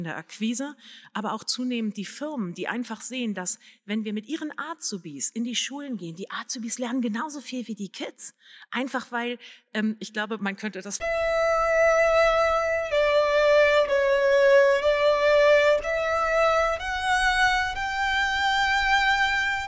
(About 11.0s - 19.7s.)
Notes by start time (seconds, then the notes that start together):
11.00 E5
12.90 D5
13.88 C#5
14.82 D5
15.83 E5
16.79 F#5
17.75 G5